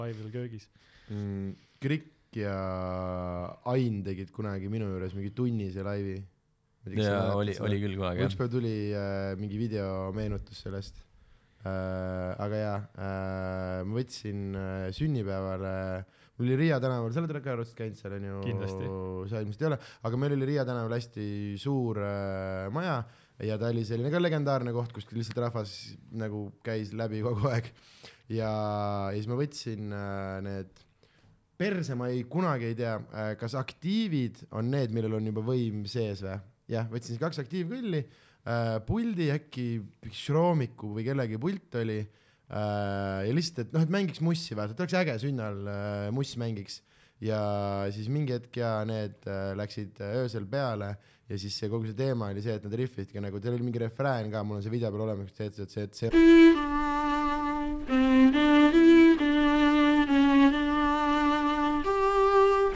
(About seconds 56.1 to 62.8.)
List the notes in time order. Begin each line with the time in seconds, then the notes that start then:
56.13 E4
56.54 D4
57.88 C4
58.33 D4
58.72 E4
59.19 D4
60.07 C#4
60.51 D4
61.84 G4